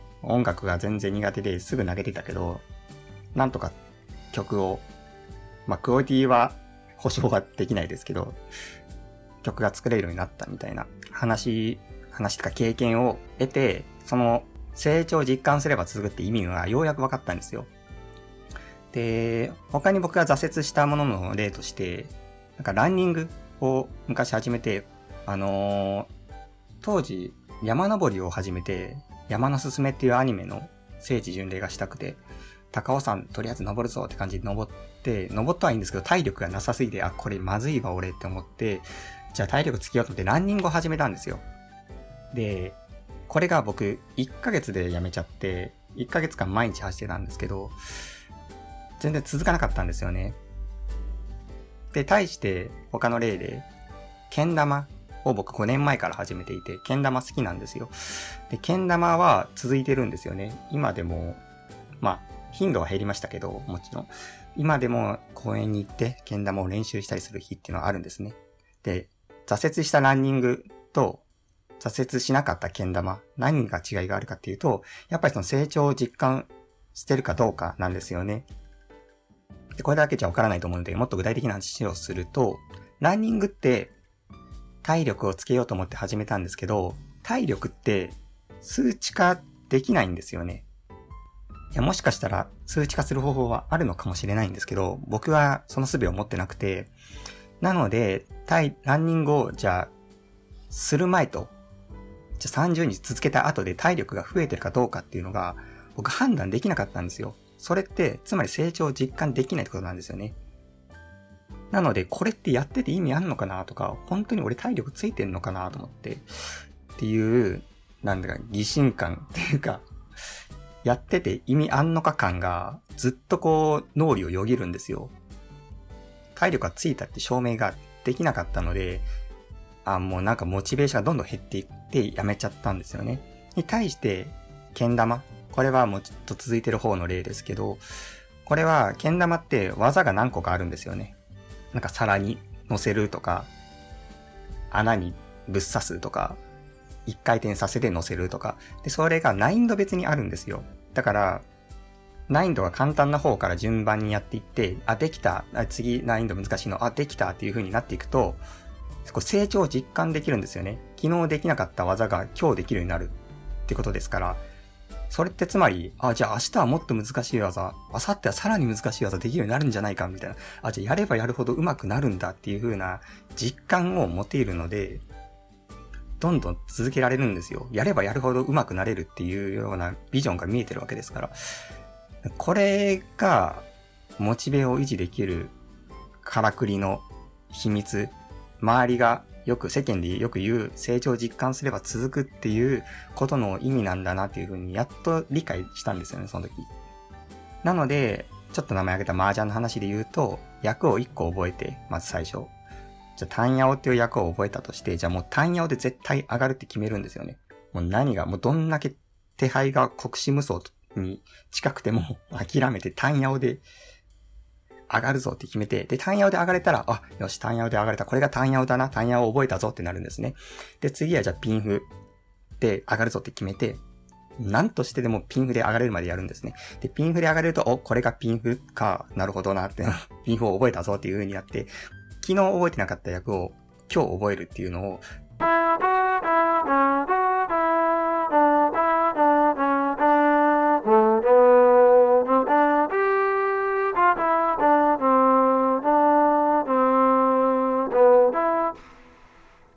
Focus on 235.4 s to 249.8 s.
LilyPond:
\new Staff \with { instrumentName = "trombone" } { \time 4/4 \tempo 4 = 144 e'4 fis'4 e'4 cis'4 | fis'4 e'2 d'4 | e'4 d'4 cis'4 d'4~ | d'4 a4 b2~ |
b8 c'8 d'4 g'2~ | g'8 f'8 e'4 d'4 c'4~ | c'4 d'2 c'4~ | c'2 b4 e'4 | }